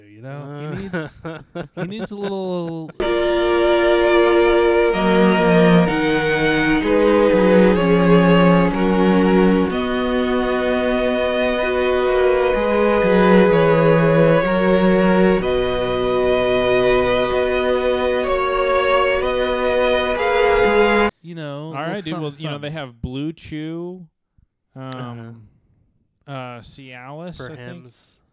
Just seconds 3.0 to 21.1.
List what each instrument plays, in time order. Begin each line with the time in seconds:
3.00 cello A#3, viola F4, violin A#4 D5
4.93 cello F#3, viola A#3, violin D#5
5.39 cello F3
5.87 cello D#3, viola D#4, violin F#5
6.82 cello G#3, violin G#4 B4
7.33 cello F#3
7.75 cello F3, viola C#4, violin C#5
8.71 cello F#3, violin F#4 A#4
9.69 cello B3, viola B3, violin D#5
11.58 viola F#4, violin B4
12.06 cello A#3
12.54 cello G#3, viola G#4
13.03 cello F#3
13.49 cello E3, violin C#5
14.42 cello F#3, viola F#4, violin A#4
15.39 cello B2, violin B4 D#5
17.32 cello B3
18.23 cello A#3, violin C#5
19.19 cello B3, violin B4 D#5
20.15 cello A#3, viola G#4, violin F5
20.64 cello G#3